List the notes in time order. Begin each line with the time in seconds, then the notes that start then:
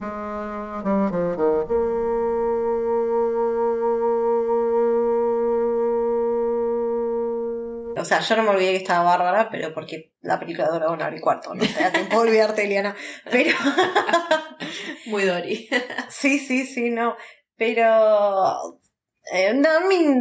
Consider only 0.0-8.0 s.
0.01 G#3
0.83 G3
1.10 F3
1.36 D#3
1.68 A#3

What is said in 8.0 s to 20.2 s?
O sea, yo no me olvidé que estaba bárbara, pero porque la película dura una hora y cuarto. No te da tiempo de olvidarte, Eliana. Pero. Muy Dory. Sí, sí, sí, no. Pero. eh, no, a mí